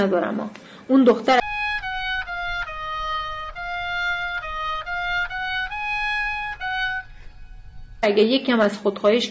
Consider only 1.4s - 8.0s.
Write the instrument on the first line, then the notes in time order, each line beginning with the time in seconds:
oboe
1.40 G#5
1.81 F#5
2.26 F5
2.66 D#5
3.55 F5
4.41 D#5
4.85 F5
5.28 F#5
5.69 G#5
6.60 F#5